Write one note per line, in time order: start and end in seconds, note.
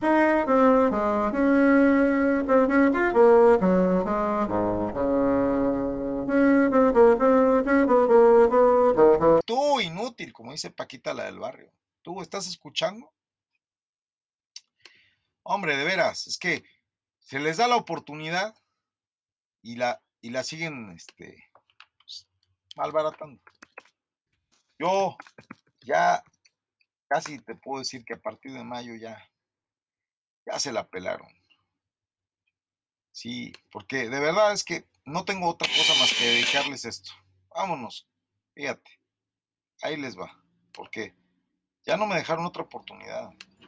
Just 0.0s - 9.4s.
0.02 0.46 D#4
0.46 0.90 C4
0.90 1.31 G#3
1.31 2.43 C#4
2.47 2.68 C4
2.68 2.90 C#4
2.93 3.13 F4
3.13 3.58 A#3
3.60 4.04 F#3
4.04 4.47 G#3
4.47 4.92 G#2
4.93 6.26 C#3
6.26 6.70 C#4
6.70 6.93 C4
6.93 7.16 A#3
7.18 7.63 C4
7.65 7.86 C#4
7.86 8.07 B3
8.07 8.49 A#3
8.49 8.94 B3
8.95 9.18 D#3
9.19 9.41 E3